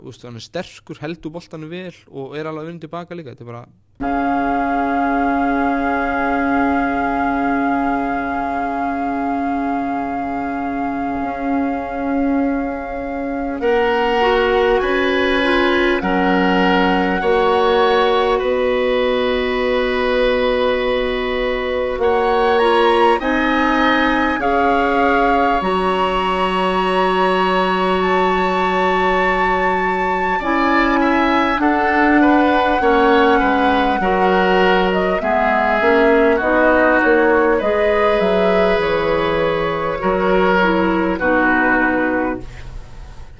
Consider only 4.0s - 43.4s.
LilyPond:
<<
  \new Staff \with { instrumentName = "flute" } { \time 4/4 \tempo 4 = 50 f''1~ | f''1 | fis''4 gis''4 fis''2 | dis''2. fis''8 ais''8 |
gis''4 f''4 ais''2 | a''2 gis''4 fis''4~ | fis''4.~ fis''16 dis''16 e''4 dis''8 cis''8 | dis''8 e''8 cis''2 b'4 | }
  \new Staff \with { instrumentName = "oboe" } { \time 4/4 gis'1~ | gis'1 | ais'4 b'4 ais'4 cis''4 | b'2. cis''4 |
dis''4 cis''2.~ | cis''2 d''8 e''8 a'8 b'8 | cis''8 b'8 ais'4 gis'4 fis'4 | b'2 ais'4 fis'4 | }
  \new Staff \with { instrumentName = "clarinet" } { \time 4/4 cis'1~ | cis'1~ | cis'8 fis'4 f'8 cis'4 fis'4~ | fis'2.~ fis'8 f'8 |
dis'4 gis'4 fis'2~ | fis'2 e'4 d'4 | cis'4 fis'4 b8 cis'8 dis'4 | gis'2 fis'8 e'8 dis'4 | }
  \new Staff \with { instrumentName = "bassoon" } { \time 4/4 cis1~ | cis2 cis'2 | ais4 cis'4 fis4 ais4 | b2. ais4 |
c'4 cis'4 fis2~ | fis2 cis'4 d'4 | ais8 gis8 fis4 gis8 ais8 b8 ais8 | gis8 fis8 e4 fis4 b,4 | }
>>